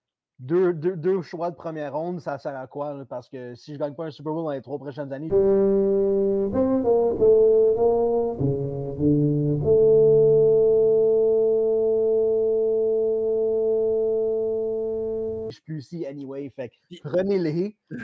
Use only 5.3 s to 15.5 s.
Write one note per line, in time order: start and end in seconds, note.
5.30 6.51 G3
6.53 6.84 C4
6.84 7.14 A#3
7.19 7.76 A3
7.76 8.38 A#3
8.39 8.97 C#3
8.97 9.59 D3
9.63 15.50 A3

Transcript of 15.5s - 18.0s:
je suis plus ici anyway. Fait prenez-les,